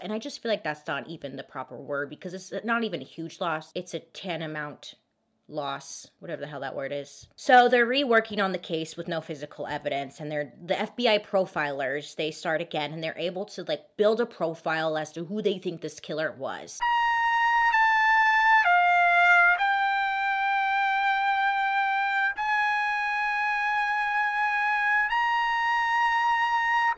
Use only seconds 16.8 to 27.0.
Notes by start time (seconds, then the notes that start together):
16.80 A#5
17.71 A5
18.64 F5
19.58 G5
22.36 G#5
25.09 A#5